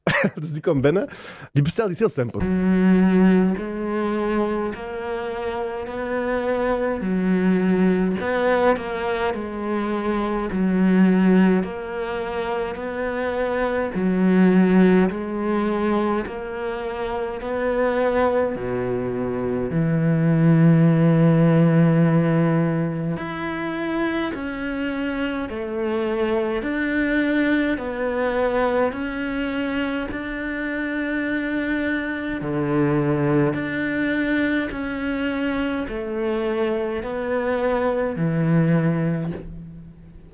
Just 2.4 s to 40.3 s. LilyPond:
\new Staff \with { instrumentName = "cello" } { \time 4/4 \tempo 4 = 52 fis4 gis4 ais4 b4 | fis4 b8 ais8 gis4 fis4 | ais4 b4 fis4 gis4 | ais4 b4 b,4 e4~ |
e2 e'4 cis'4 | a4 d'4 b4 cis'4 | d'2 d4 d'4 | cis'4 a4 b4 e4 | }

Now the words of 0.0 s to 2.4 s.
dus die kwam binnen. Die bestelt iets heel simpel.